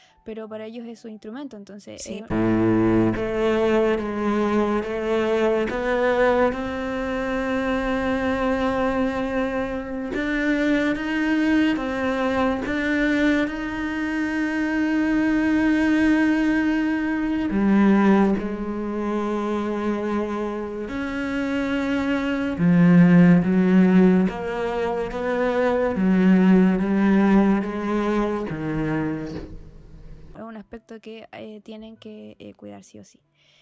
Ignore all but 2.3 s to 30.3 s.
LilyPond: \new Staff \with { instrumentName = "cello" } { \time 4/4 \tempo 4 = 71 a,4 a4 gis4 a4 | b4 c'2.~ | c'4~ c'16 d'4 dis'4 c'8.~ | c'16 d'4 dis'2~ dis'8.~ |
dis'2 g4 gis4~ | gis2 cis'2 | f4 fis4 ais4 b4 | fis4 g4 gis4 dis4 | }